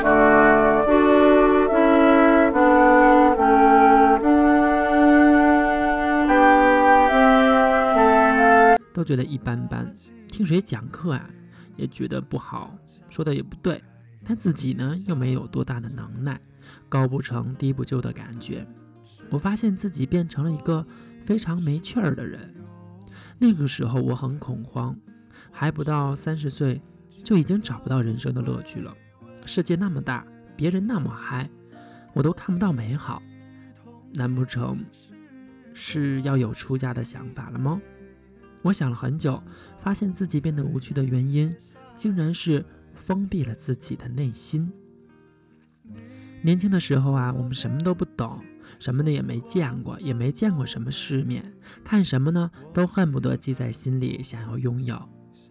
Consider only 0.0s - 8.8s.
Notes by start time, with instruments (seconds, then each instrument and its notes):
0.00 bassoon D3, clarinet A3, oboe F#4, flute D5
0.85 bassoon D4, clarinet F#4, oboe A4
1.67 bassoon C#4, clarinet E4, flute E5
2.51 bassoon B3, clarinet D4, flute F#5
3.36 bassoon A3, clarinet C#4, flute G5
4.20 bassoon D4, clarinet D4, flute F#5
6.27 bassoon B3, oboe G4, flute G5
7.08 clarinet C4, bassoon C4, flute E5
7.93 bassoon A3, oboe A4
8.37 flute F5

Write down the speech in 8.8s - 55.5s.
都觉得一般般，听谁讲课啊也觉得不好，说的也不对，但自己呢又没有多大的能耐，高不成低不就的感觉。我发现自己变成了一个非常没趣儿的人。那个时候我很恐慌，还不到三十岁就已经找不到人生的乐趣了。世界那么大，别人那么嗨，我都看不到美好。难不成是要有出家的想法了吗？我想了很久，发现自己变得无趣的原因，竟然是封闭了自己的内心。年轻的时候啊，我们什么都不懂，什么的也没见过，也没见过什么世面，看什么呢，都恨不得记在心里，想要拥有。